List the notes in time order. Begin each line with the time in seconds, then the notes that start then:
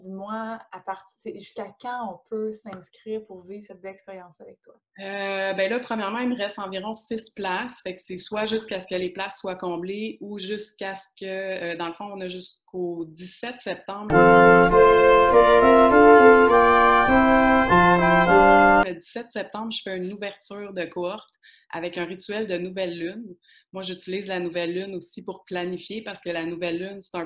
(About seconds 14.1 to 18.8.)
14.10 F3 C4 A4 F5
14.70 A3 F4 C5
15.31 A#3 A#4 D5
15.60 C4 E5
15.90 D4 A4 F5
16.18 C4
16.47 A#3 D5 G5
17.07 C4 E4 C5
17.67 F3 F4 A5
17.97 E4 G5
18.26 G3 D4 F5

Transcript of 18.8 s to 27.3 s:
Le 17 septembre, je fais une ouverture de cohorte avec un rituel de nouvelle lune. Moi, j'utilise la nouvelle lune aussi pour planifier parce que la nouvelle lune, c'est un